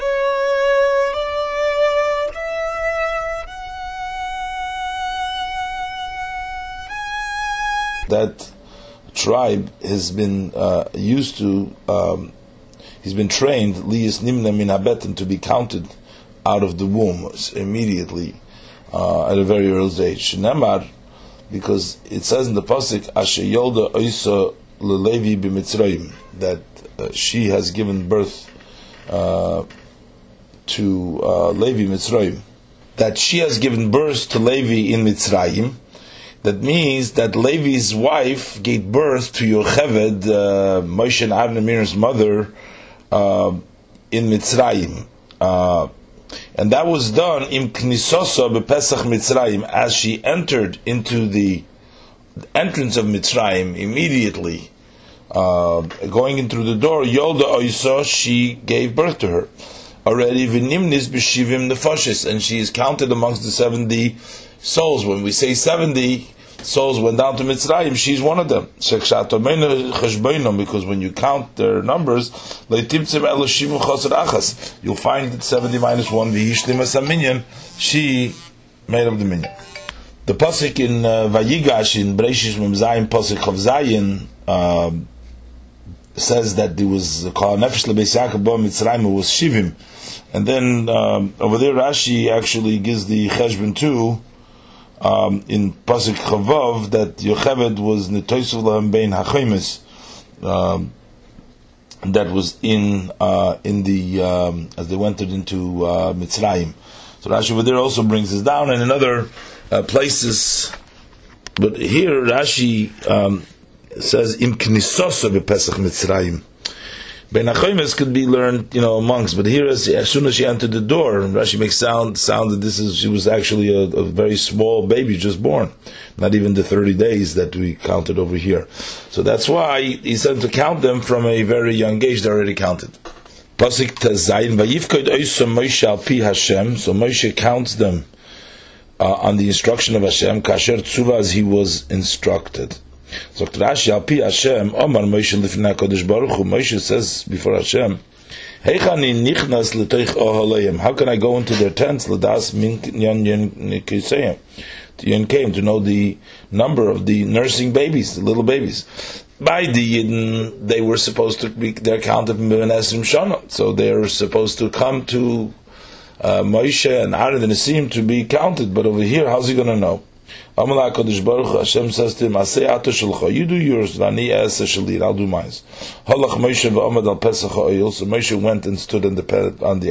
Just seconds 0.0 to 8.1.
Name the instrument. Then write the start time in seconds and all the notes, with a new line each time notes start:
violin
0.00 C#5
1.13 D5
2.34 E5
3.46 F#5
6.89 G#5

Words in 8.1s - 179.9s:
That tribe has been uh, used to. Um, he's been trained liyis nimna min habetin to be counted out of the womb immediately uh, at a very early age. Nemar because it says in the pasuk Asher Yolda Oisa Lelevi b'Mitzrayim that uh, she has given birth uh, to uh, Levi Mitzrayim. That she has given birth to Levi in Mitzrayim. That means that Levi's wife gave birth to Yocheved, uh, Moshe and Avner mother, uh, in Mitzrayim. Uh, and that was done in Knisosa bepesach Mitzrayim as she entered into the entrance of Mitzrayim immediately, uh, going through the door. Yolda Oisa, she gave birth to her already. V'nimnis b'shivim nefashis, and she is counted amongst the seventy souls. When we say seventy souls went down to Mitzrayim, she's one of them. Because when you count their numbers, you'll find that 70 minus 1, she made up the minyan. The pasuk in uh, Vayigash in Breishis Memzayim pasuk of Zayin uh, says that there was called Nefesh Lebeis Yaakov Mitzrayim was Shivim, and then um, over there Rashi actually gives the cheshbon too um, in Pasuk Chavav that Yocheved was Netoisuv Lahem Bein HaChoimes, um, that was in uh, in the um, as they went into uh, Mitzrayim. So Rashi there also brings this down, and in other uh, places. But here Rashi um, says Im Knisosa Pesach Mitzrayim. Ben Achoimes could be learned, you know, amongst, but here, as, soon as she entered the door, Rashi makes sound sound that this is she was actually a, a, very small baby just born, not even the thirty days that we counted over here. So that's why he said to count them from a very young age. They're already counted. So Moshe counts them uh, on the instruction of Hashem. Kasher Tzuva as he was instructed. So Rashi al pi Hashem Omar Moshe lifnei Kodesh Baruch Hu. Moshe says before Hashem Heichani nichnas l'toich ohaleim How can I go into their tents? L'das min yon yon nikiseyim to yon came to know the number of the nursing babies the little babies. By the Yidden, they were supposed to be, they're counted Menesrim Shana, so they're supposed to come to uh, Moshe and Aaron and Nisim to be counted, but over here, how's he going to know? Amalek Kodesh Baruch Hashem says to him, Asay ato shelcha, you do yours, vani esa shalir, I'll do mine. Halach Moshe v'amad al Pesach ha'oil, so Moshe went and stood in the, on the